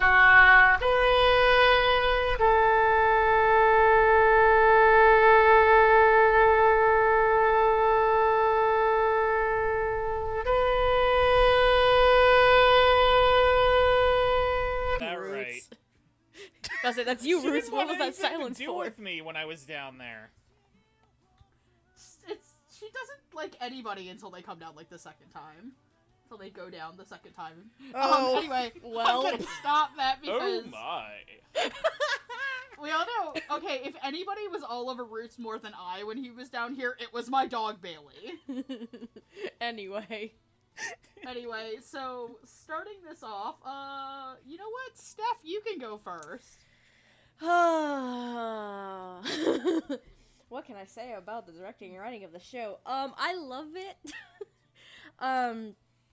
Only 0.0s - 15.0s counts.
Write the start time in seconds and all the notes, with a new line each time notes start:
0.00 F#4
0.81 B4
2.39 A4
10.45 B4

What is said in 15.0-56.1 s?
about Roots. right. I was that's you, She Roots. What was that silence do for? with me when I was down there. It's, it's she doesn't like anybody until they come down like the second time. Until they go down the second time. Oh, um, anyway, well. I'm gonna stop that because. Oh because my. we all know. Okay, if anybody was all over Roots more than I when he was down here, it was my dog Bailey. anyway. anyway, so starting this off, uh, you know what, Steph, you can go first. what can I say about the directing and writing of the show? Um, I love it. um,